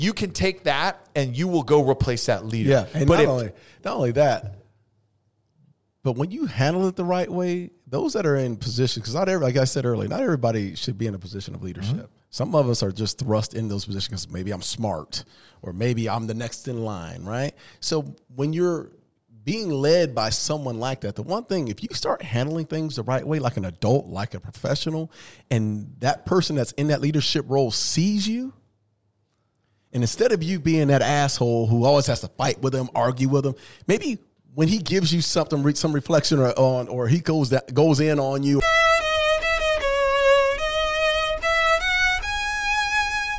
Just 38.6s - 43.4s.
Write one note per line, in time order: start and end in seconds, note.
38.61 39.00 E5
39.00 39.40 D#5
39.41 39.59 E5
39.59 39.79 D#5
39.80 40.58 C#5
40.58 41.38 D#5
41.42 41.80 E5
41.80 42.20 F#5
42.22 43.39 G#5